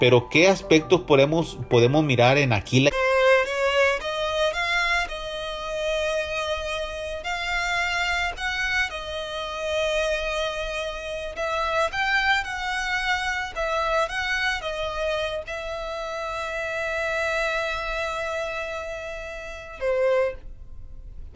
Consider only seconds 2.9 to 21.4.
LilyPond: \new Staff \with { instrumentName = "violin" } { \time 4/4 \tempo 4 = 110 c''4 cis''4 dis''4 f''4 | dis''1 | f''2 fis''4 dis''4~ | dis''2.~ dis''8 e''8~ |
e''8 g''4 fis''2 e''8~ | e''8 fis''4 dis''4. e''4~ | e''1~ | e''2. c''4 | }